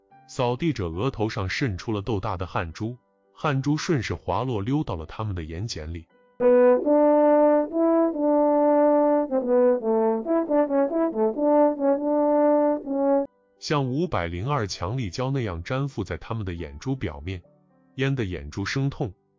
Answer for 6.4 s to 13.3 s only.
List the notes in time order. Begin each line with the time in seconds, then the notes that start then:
6.40 B3
6.84 D4
7.71 E4
8.13 D4
9.29 C4
9.42 B3
9.80 A3
10.25 E4
10.48 D4
10.67 C#4
10.90 E4
11.12 A3
11.36 D4
11.76 C#4
11.96 D4
12.83 C#4